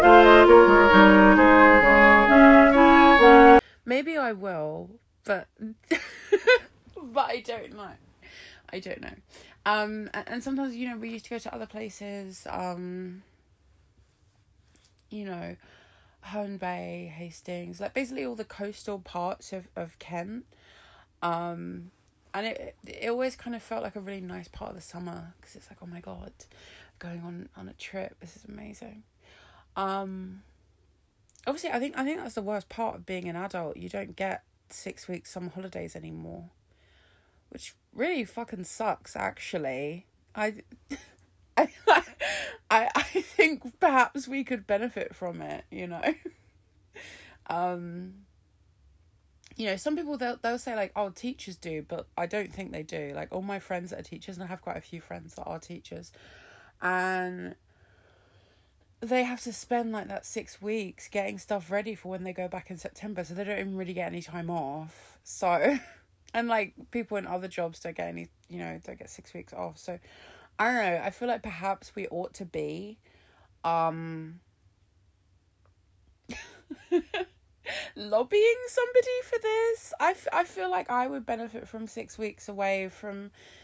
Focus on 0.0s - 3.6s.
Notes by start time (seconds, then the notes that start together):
0.00 A3 F4 C5 F5
0.23 D#5
0.46 A#3 A#4 C#5
0.66 G#3
0.89 G3 D#4
1.36 G#3 G#4 C5
1.80 C#3 G#3 C#5
2.27 C#4 E5
2.71 E4 C#5 G#5
3.18 A#3 C#4 F#5